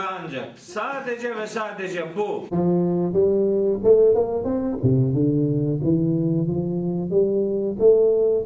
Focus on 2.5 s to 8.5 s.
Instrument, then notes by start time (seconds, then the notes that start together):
tuba
2.51 F3
3.13 G3
3.83 A3
4.15 A#3
4.44 C4
4.83 C3
5.14 D3
5.83 E3
6.47 F3
7.10 G3
7.79 A3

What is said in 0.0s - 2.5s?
ancak sadece ve sadece bu